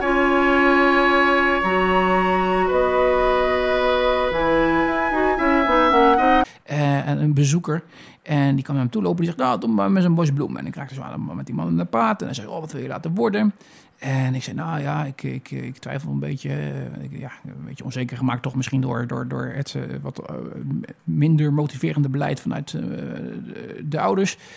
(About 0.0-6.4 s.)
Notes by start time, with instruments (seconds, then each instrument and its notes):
0.00 bassoon C#4, clarinet F4, oboe C#5, flute G#5
1.62 bassoon F#3, clarinet F#4, flute A#5
2.67 bassoon B3, oboe B4, flute D#5
4.30 bassoon E3, clarinet E4, flute G#5
4.85 bassoon E4
5.10 bassoon D#4, clarinet F#4
5.36 bassoon C#4, clarinet E4, oboe E5
5.66 bassoon B3, clarinet D#4
5.89 bassoon A#3, clarinet C#4, flute F#5
6.17 bassoon C4, clarinet D#4, oboe D#5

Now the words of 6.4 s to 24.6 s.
eh, en een bezoeker. En die kwam naar hem toe lopen. Die zegt, nou, doe maar met zo'n bos bloemen. En ik raakte zo aan met die man in de praat. En hij zei, oh, wat wil je laten worden? En ik zei, nou ja, ik, ik, ik twijfel een beetje. eh, ja, een beetje onzeker gemaakt toch misschien door, door, door het eh, wat eh, minder motiverende beleid vanuit de, de ouders.